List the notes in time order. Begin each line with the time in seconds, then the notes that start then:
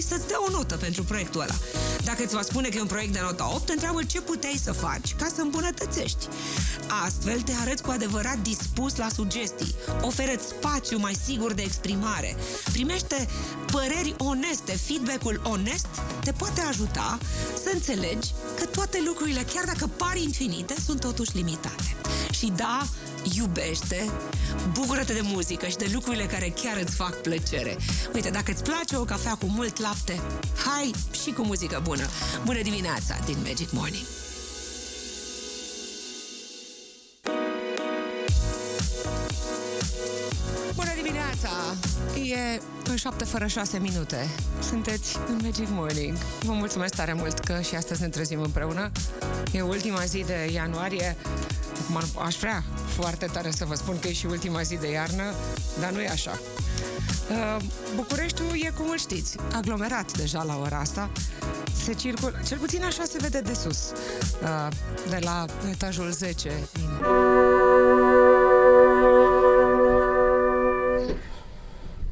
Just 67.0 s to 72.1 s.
67.00 B3 F#4 D5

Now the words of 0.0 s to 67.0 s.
să-ți dea o notă pentru proiectul ăla. Dacă îți va spune că e un proiect de nota 8, întreabă ce puteai să faci ca să îmbunătățești. Astfel te arăți cu adevărat dispus la sugestii. oferă spațiu mai sigur de exprimare. Primește păreri oneste. Feedback-ul onest te poate ajuta să înțelegi că toate lucrurile, chiar dacă par infinite, sunt totuși limitate. Și da, iubește, bucură-te de muzică și de lucrurile care chiar îți fac plăcere. Uite, dacă îți place o cafea cu mult lapte, hai și cu muzică bună. Bună dimineața din Magic Morning! E în 7 fără 6 minute. Sunteți în Magic Morning. Vă mulțumesc tare mult că și astăzi ne trezim împreună. E ultima zi de ianuarie. Acum aș vrea foarte tare să vă spun că e și ultima zi de iarnă, dar nu e așa. Uh, Bucureștiul e, cum îl știți, aglomerat deja la ora asta. Se circul, cel puțin așa se vede de sus, uh, de la etajul 10 din